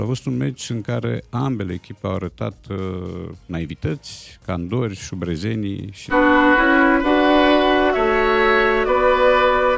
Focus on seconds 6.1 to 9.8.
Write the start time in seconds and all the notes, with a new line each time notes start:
6.10 B3 D4 F#4 B4
6.56 C#4 E4
7.00 D4 F#4 B4 F#5
7.92 A3 C#5 E5
8.84 B3 B4 D5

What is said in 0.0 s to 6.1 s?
A fost un meci în care ambele echipe au arătat uh, naivități, candori, șubrezenii și